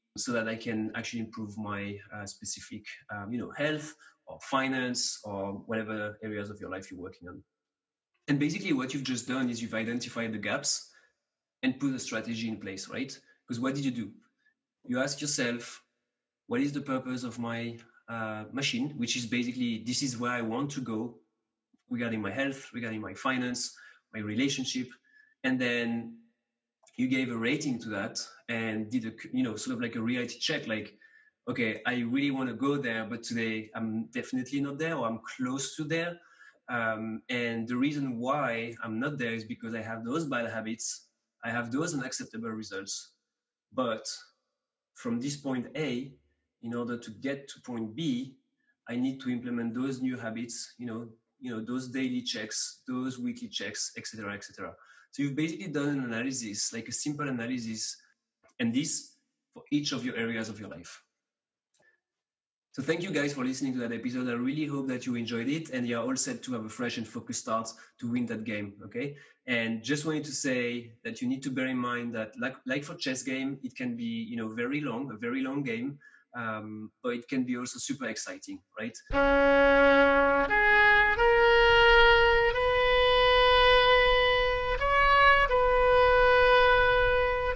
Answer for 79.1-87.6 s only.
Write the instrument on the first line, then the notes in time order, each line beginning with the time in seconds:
oboe
79.13 C#4
80.48 G#4
81.17 A#4
82.53 B4
84.79 C#5
85.49 B4